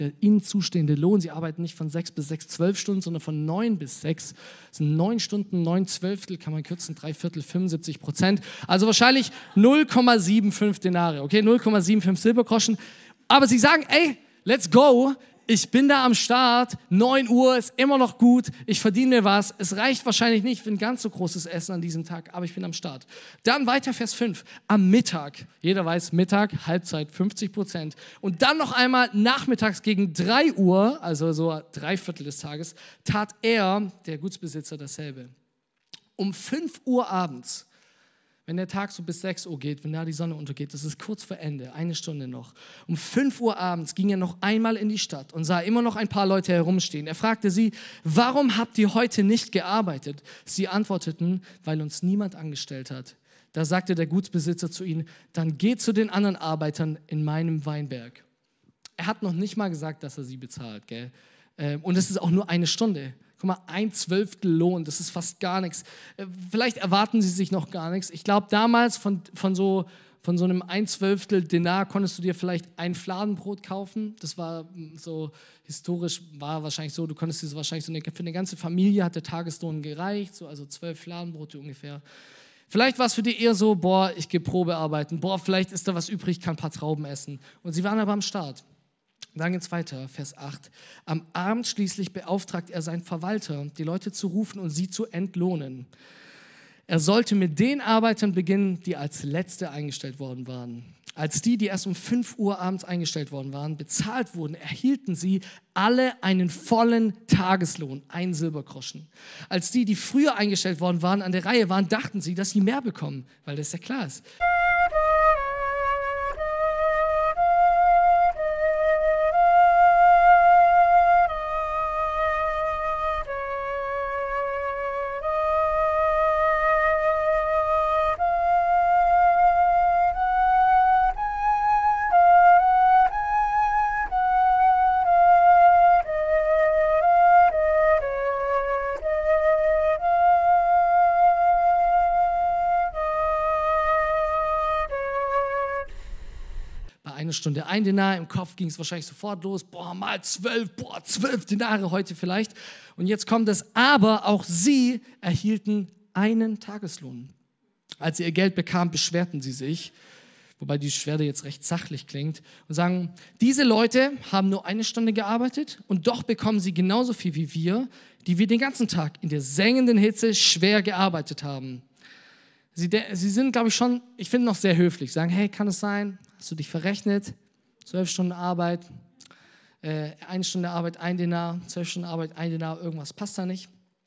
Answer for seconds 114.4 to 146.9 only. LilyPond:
\new Staff \with { instrumentName = "flute" } { \time 4/4 \tempo 4 = 61 f''8 dis''8 cis''4 dis''4 f''4 | dis''4 f''2 dis''4~ | dis''4 cis''2 dis''4~ | dis''2 f''2 |
fis''4 gis''4 f''8 fis''8 gis''4 | fis''4 f''4 dis''4 f''8 dis''8 | cis''4 dis''4 f''2~ | f''4 dis''2 cis''4 | }